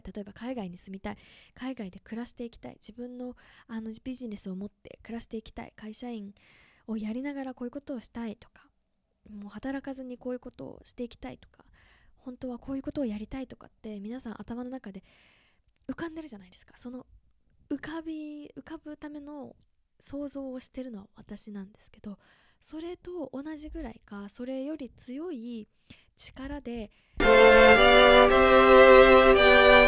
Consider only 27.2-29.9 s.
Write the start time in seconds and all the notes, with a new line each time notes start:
27.20 A3 A4 C5 F5
27.75 B3 G4 D5
28.29 C4 C5 E5
29.34 B3 D5 G5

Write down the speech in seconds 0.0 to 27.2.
例えば海外に住みたい。海外で暮らしていきたい。自分のあのビジネスを持って暮らしていきたい。会社員をやりながらこういうことをしたいとか。もう働かずにこういうことをしていきたいとか。本当はこういうことをやりたいとかって皆さん頭の中で浮かんでるじゃないですか。その浮かび浮かぶための想像をしてるのは私なんですけどそれと同じぐらいかそれより強い力で